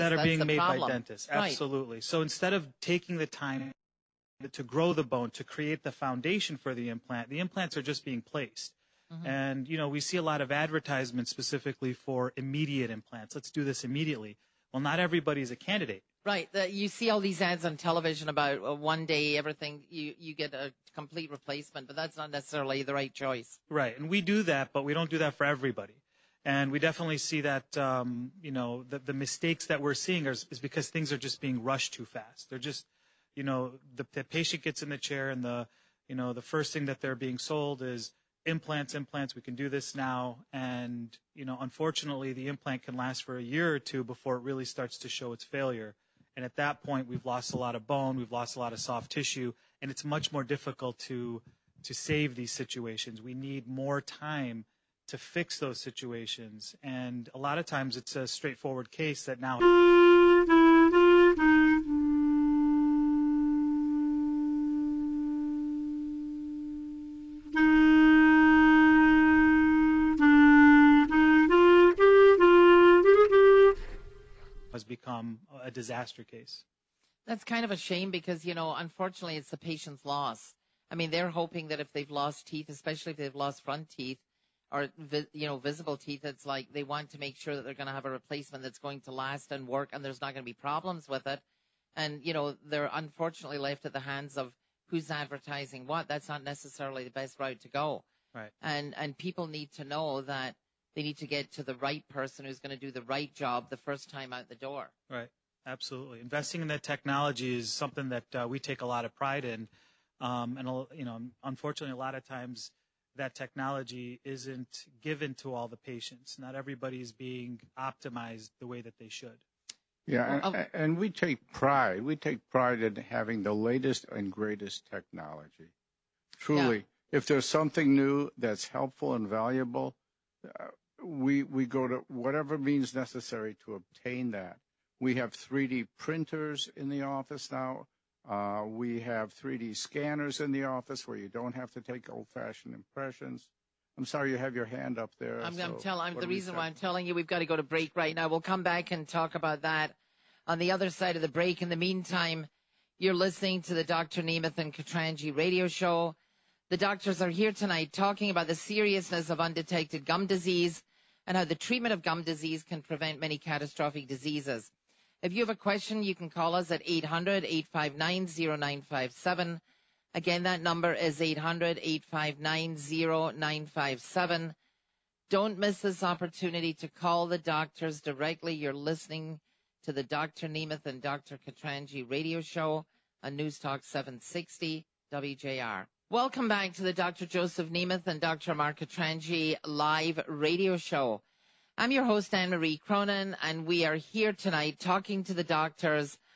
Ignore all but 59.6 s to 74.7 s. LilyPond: \new Staff \with { instrumentName = "clarinet" } { \time 4/4 \tempo 4 = 136 f'2 e'4 f'4 | dis'4 d'2.~ | d'1~ | d'1~ |
d'2 dis'2~ | dis'1 | d'2 dis'4 f'4 | g'4 f'4. g'16 gis'16 g'4 | }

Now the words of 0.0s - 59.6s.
that are That's being made problem. by dentists. Right. Absolutely. So instead of taking the time to grow the bone, to create the foundation for the implant, the implants are just being placed. Mm-hmm. And, you know, we see a lot of advertisements specifically for immediate implants. Let's do this immediately. Well, not everybody's a candidate. Right. The, you see all these ads on television about uh, one day everything you you get a complete replacement, but that's not necessarily the right choice. Right, and we do that, but we don't do that for everybody. And we definitely see that, um, you know, the, the mistakes that we're seeing is, is because things are just being rushed too fast. They're just, you know, the, the patient gets in the chair and the, you know, the first thing that they're being sold is implants, implants. We can do this now. And, you know, unfortunately, the implant can last for a year or two before it really starts to show its failure. And at that point, we've lost a lot of bone, we've lost a lot of soft tissue, and it's much more difficult to to save these situations. We need more time to fix those situations, and a lot of times it's a straightforward case that now